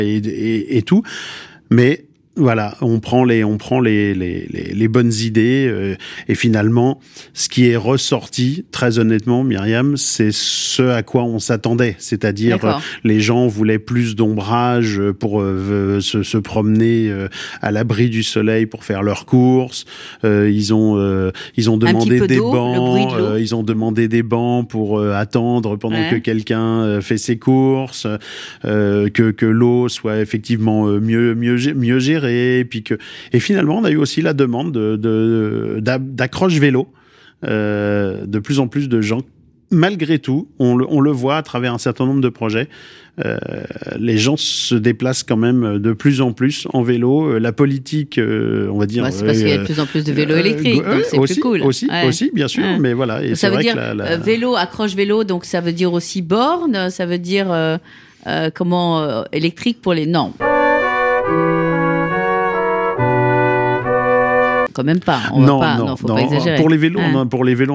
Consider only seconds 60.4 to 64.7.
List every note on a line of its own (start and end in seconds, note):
60.40 61.23 B3
60.40 60.81 D4
60.40 60.83 C#5
60.40 61.24 D5
60.81 61.24 F#4
60.81 62.11 B4
61.24 62.10 E3
61.24 61.66 G4
61.24 62.98 C#5
61.70 62.09 C#4
62.09 62.96 F#3
62.09 62.52 F#4
62.09 62.95 A#4
62.52 62.95 E4
62.95 63.83 B2
62.95 63.81 D4
62.95 63.81 F#4
62.95 63.83 B4
63.82 64.67 B3
63.82 64.67 F#4
63.82 64.67 B4
63.82 64.67 D5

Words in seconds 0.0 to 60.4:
et, et, et tout, mais voilà, on prend les on prend les les, les, les bonnes idées euh, et finalement ce qui est ressorti très honnêtement Myriam, c'est ce à quoi on s'attendait, c'est-à-dire D'accord. les gens voulaient plus d'ombrage pour euh, se, se promener euh, à l'abri du soleil pour faire leurs courses. Euh, ils ont euh, ils ont demandé des de bancs. euh, ils ont demandé des bancs pour euh, attendre pendant Ouais. que quelqu'un euh, fait ses courses, euh, que que l'eau soit effectivement euh, mieux mieux mieux gérée, et puis que et finalement on a eu aussi la demande de de- d'a- d'accroche vélo. Euh, de plus en plus de gens malgré tout, on le, on le voit à travers un certain nombre de projets, euh, les gens se déplacent quand même de plus en plus en vélo. Euh, La politique, euh, on va dire, Bah, c'est parce qu'il y a de plus en plus de vélos électriques, donc c'est aussi, plus cool. Aussi, Ouais. aussi, bien sûr, Ouais. mais voilà. Et Ça veut vrai dire que la, la- vélo, accroche vélo, donc ça veut dire aussi borne, ça veut dire euh, comment euh, électrique pour les non,